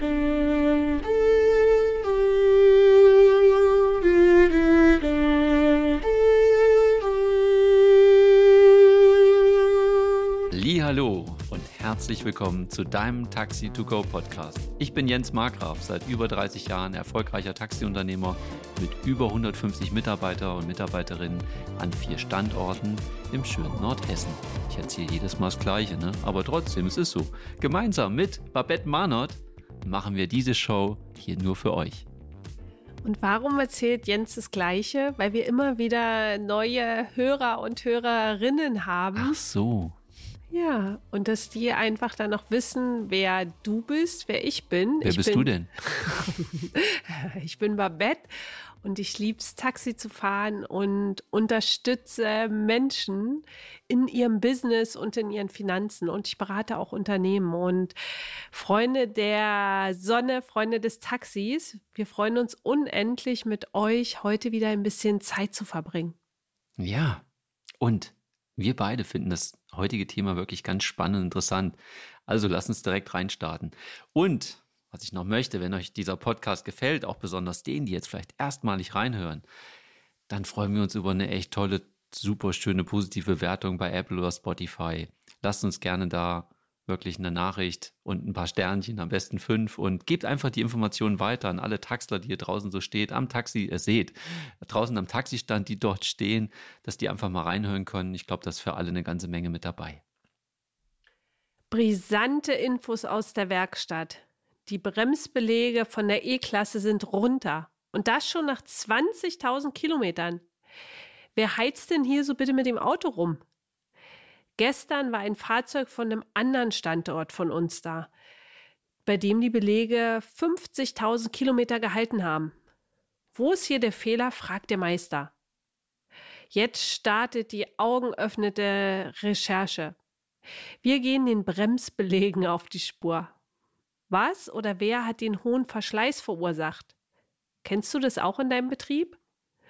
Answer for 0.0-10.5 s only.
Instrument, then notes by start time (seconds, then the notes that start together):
viola
0.00 D4
1.04 A4
2.03 G4
4.01 F4
4.50 E4
5.01 D4
6.02 A4
7.01 G4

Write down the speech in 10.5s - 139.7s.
Hallo und herzlich willkommen zu deinem Taxi to Go Podcast. Ich bin Jens Markgraf, seit über 30 Jahren erfolgreicher Taxiunternehmer mit über 150 Mitarbeiter und Mitarbeiterinnen an vier Standorten im schönen Nordhessen. Ich erzähle jedes Mal das Gleiche, ne? aber trotzdem, es ist so. Gemeinsam mit Babette Mahnert machen wir diese Show hier nur für euch. Und warum erzählt Jens das Gleiche? Weil wir immer wieder neue Hörer und Hörerinnen haben. Ach so. Ja, und dass die einfach dann noch wissen, wer du bist, wer ich bin. Wer ich bist bin, du denn? ich bin Babette und ich lieb's Taxi zu fahren und unterstütze Menschen in ihrem Business und in ihren Finanzen und ich berate auch Unternehmen und Freunde der Sonne, Freunde des Taxis, wir freuen uns unendlich mit euch heute wieder ein bisschen Zeit zu verbringen. Ja, und wir beide finden das heutige Thema wirklich ganz spannend und interessant. Also lass uns direkt reinstarten. Und was ich noch möchte, wenn euch dieser Podcast gefällt, auch besonders denen, die jetzt vielleicht erstmalig reinhören, dann freuen wir uns über eine echt tolle, super schöne, positive Wertung bei Apple oder Spotify. Lasst uns gerne da wirklich eine Nachricht und ein paar Sternchen, am besten fünf und gebt einfach die Informationen weiter an alle Taxler, die hier draußen so steht, am Taxi, äh, seht, draußen am Taxistand, die dort stehen, dass die einfach mal reinhören können. Ich glaube, da ist für alle eine ganze Menge mit dabei. Brisante Infos aus der Werkstatt. Die Bremsbelege von der E-Klasse sind runter. Und das schon nach 20.000 Kilometern. Wer heizt denn hier so bitte mit dem Auto rum? Gestern war ein Fahrzeug von einem anderen Standort von uns da, bei dem die Belege 50.000 Kilometer gehalten haben. Wo ist hier der Fehler, fragt der Meister. Jetzt startet die augenöffnete Recherche. Wir gehen den Bremsbelegen auf die Spur. Was oder wer hat den hohen Verschleiß verursacht? Kennst du das auch in deinem Betrieb?